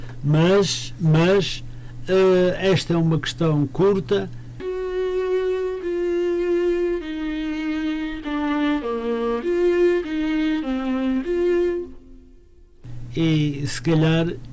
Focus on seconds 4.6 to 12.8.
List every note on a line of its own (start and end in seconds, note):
4.60 5.80 F#4
5.82 7.01 F4
7.01 8.21 D#4
8.24 8.82 D4
8.82 9.42 A#3
9.43 10.03 F4
10.04 10.62 D#4
10.62 11.22 C4
11.24 11.84 F4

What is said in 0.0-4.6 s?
mas, mas uh, esta é uma questão curta